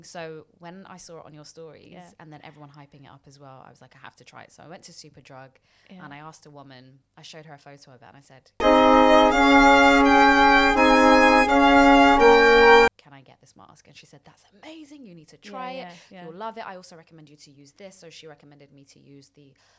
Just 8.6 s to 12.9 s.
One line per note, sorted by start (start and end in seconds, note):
8.60 9.31 C4
8.60 9.32 D#4
8.60 12.17 G#4
8.60 9.31 D#5
9.31 10.74 C#4
9.31 10.73 C#4
9.31 10.02 F5
10.04 10.76 G5
10.73 11.46 C4
10.73 11.44 D#4
10.73 11.47 G#5
11.46 12.18 C#4
11.46 12.88 C#4
11.46 12.19 F5
12.17 12.88 A#3
12.17 12.88 A#4
12.17 12.88 G5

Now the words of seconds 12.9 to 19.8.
Can I get this mask? And she said, That's amazing. You need to try it. You'll love it. I also recommend you to use this. So she recommended me to use the